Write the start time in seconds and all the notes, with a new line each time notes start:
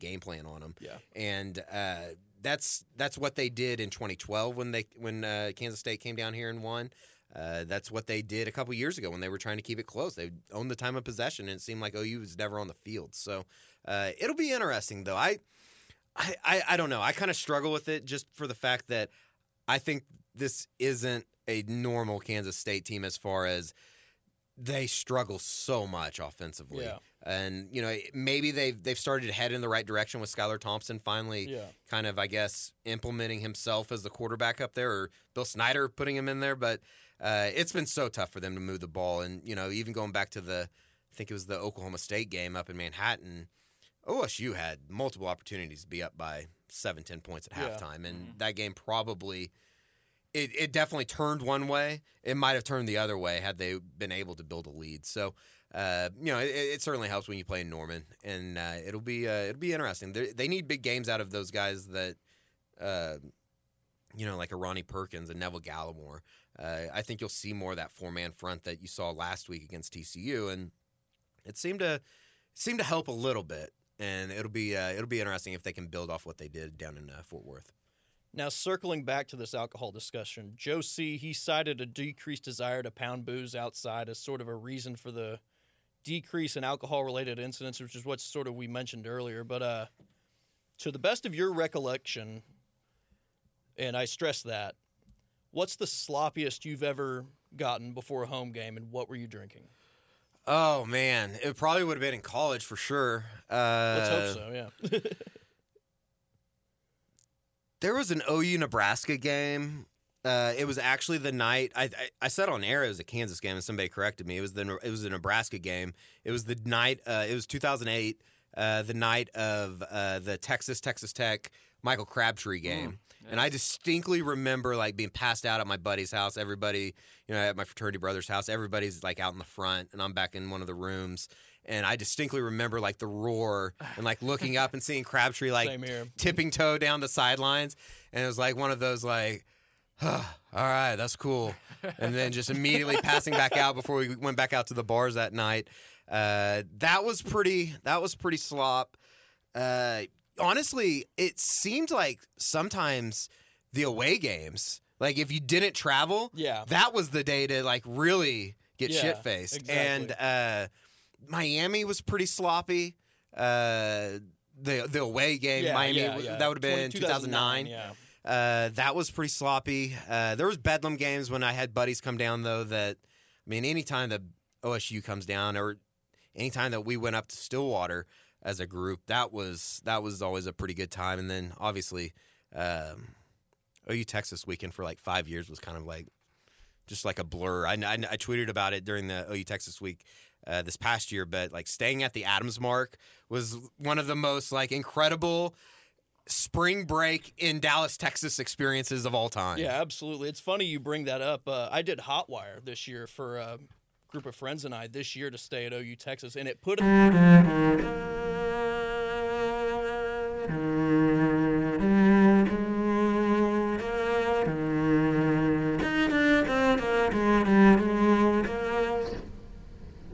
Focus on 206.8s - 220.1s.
206.80 G3
207.12 F3
207.45 D#3
207.81 A#3
210.48 D#3
211.79 G3
212.48 G#3
213.79 A#3
214.46 D#3
215.82 D#4
216.10 D4
216.48 C4
216.78 A#3
217.12 G#3
217.45 G3
217.78 G#3
218.45 A#3